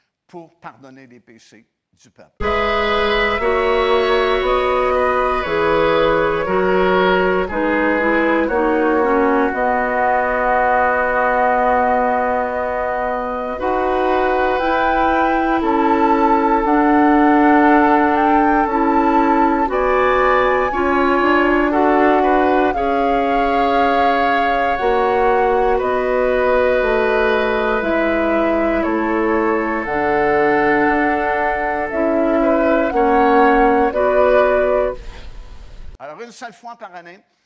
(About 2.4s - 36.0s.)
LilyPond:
<<
  \new Staff \with { instrumentName = "flute" } { \time 4/4 \tempo 4 = 59 e''2 dis''4 cis''4~ | cis''4 b'4 cis''4 dis''4~ | dis''2. fis''4 | g''4 a''4 fis''4. g''8 |
a''4 gis''2 fis''4 | f''2 fis''4 dis''4~ | dis''4 e''4 cis''4 fis''4~ | fis''4 e''4 fis''4 d''4 | }
  \new Staff \with { instrumentName = "oboe" } { \time 4/4 b'4 cis''4. b'4. | ais'4 gis'4 fis'2~ | fis'2. b'4~ | b'4 a'2.~ |
a'4 d''4 cis''4 a'8 b'8 | cis''2. b'4~ | b'2 a'2~ | a'4. b'8 cis''4 b'4 | }
  \new Staff \with { instrumentName = "clarinet" } { \time 4/4 gis'4 fis'2 gis'4 | fis'4 dis'8 e'8 dis'8 cis'8 b4~ | b2. fis'4 | e'2 d'2 |
e'4 fis'4 f'4 fis'4 | gis'2 fis'2~ | fis'4 e'2 d'4~ | d'4 e'4 cis'4 fis'4 | }
  \new Staff \with { instrumentName = "bassoon" } { \time 4/4 gis4 ais4 b4 e4 | fis4 gis4 ais4 b4~ | b2. dis'4 | e'4 cis'4 d'2 |
cis'4 b4 cis'8 d'4. | cis'2 ais4 b4 | a4 gis4 a4 d4 | d'4 cis'4 ais4 b4 | }
>>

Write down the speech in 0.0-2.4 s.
pour pardonner les péchés du peuple.